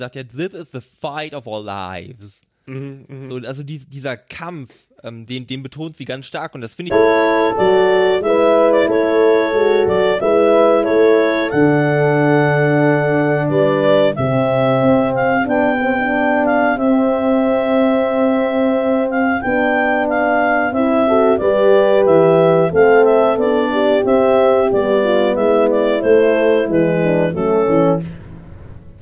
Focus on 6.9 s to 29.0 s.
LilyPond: <<
  \new Staff \with { instrumentName = "clarinet" } { \time 4/4 \tempo 4 = 91 cis''4 d''4 e''8. d''16 cis''4~ | cis''8 d''8 e''4 cis''4 fis''4~ | fis''2 d''4 e''4~ | e''8 f''8 g''4. f''8 e''4~ |
e''2~ e''8 f''8 g''4 | f''4 e''4 d''4 e''4 | f''8 e''8 d''4 e''4 d''4 | e''8 d''8 c''4 b'4 a'4 | }
  \new Staff \with { instrumentName = "horn" } { \time 4/4 a'2 b'4 a'4~ | a'4 b'4 a'2~ | a'2 b'4 g'4~ | g'1~ |
g'1~ | g'4. a'8 b'2 | a'4. g'2 f'8 | e'2~ e'8 d'8 cis'4 | }
  \new Staff \with { instrumentName = "horn" } { \time 4/4 e'4 fis'4 e'2 | fis'4 e'2 d'4~ | d'2. c'4~ | c'4 d'8 c'16 d'4~ d'16 c'4~ |
c'2. d'4~ | d'4 e'8 fis'8 g'2 | c'4 d'4 c'4 b4~ | b4 a4 gis4 a8 cis'8 | }
  \new Staff \with { instrumentName = "tuba" } { \time 4/4 a4 fis4 gis4 a4 | gis8 fis8 gis4 a4 d4~ | d2 g4 c4 | c'4 b2 c'4~ |
c'2. b4~ | b4 c'4 g4 e4 | a4 b4 c'4 g4 | gis4 a4 e4 fis8 e8 | }
>>